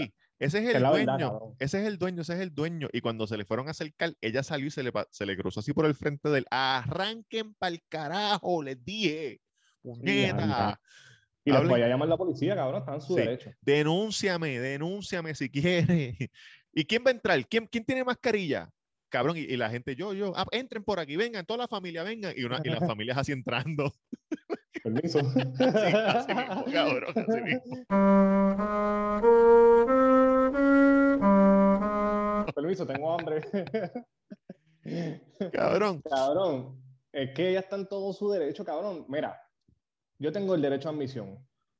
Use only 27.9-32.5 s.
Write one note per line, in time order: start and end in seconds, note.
27.90 28.55 G3
28.57 29.21 G#3
29.21 29.86 A#3
29.86 30.51 C4
30.51 31.17 C#4
31.21 31.79 G3
31.79 32.44 G#3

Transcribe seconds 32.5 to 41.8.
Permiso, tengo hambre. Cabrón. Cabrón, es que ella está en todo su derecho, cabrón. Mira, yo tengo el derecho a admisión.